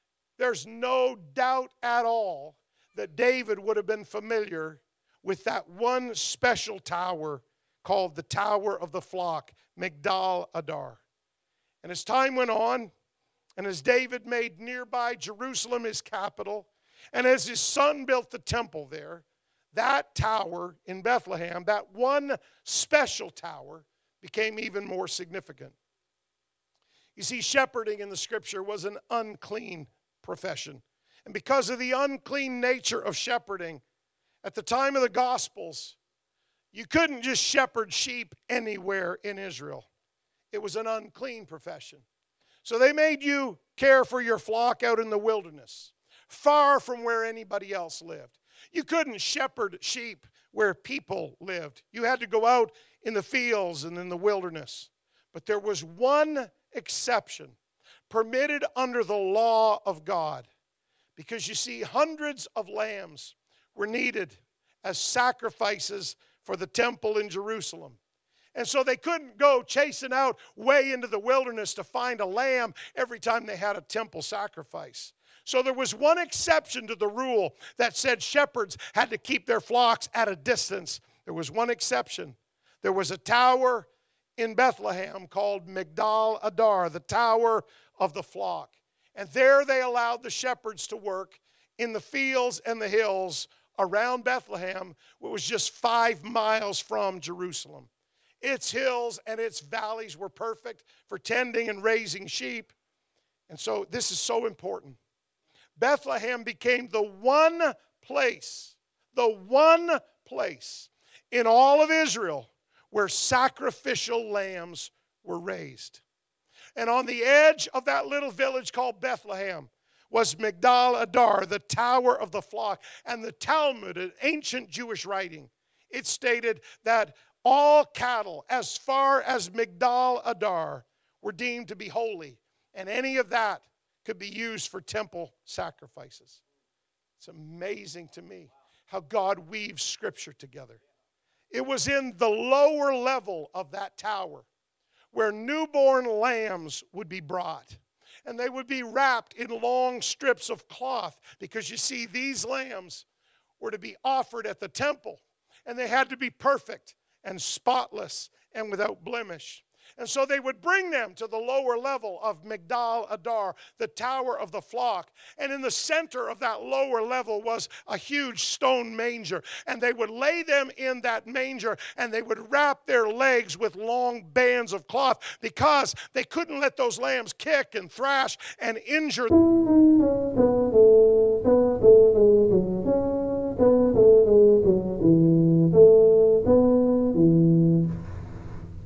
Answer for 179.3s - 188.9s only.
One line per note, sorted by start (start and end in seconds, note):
179.30 179.65 E4
179.65 179.99 D#4
179.99 180.35 C#4
180.36 180.72 B3
180.72 181.43 A3
181.44 181.80 B3
181.81 182.14 A3
182.14 182.49 G#3
182.50 182.85 F#3
182.85 183.56 C#4
183.59 183.94 B3
183.95 184.25 A3
184.25 184.61 G#3
184.64 185.00 F#3
185.00 185.72 E3
185.73 186.44 A3
186.45 187.14 B3
187.14 187.86 E3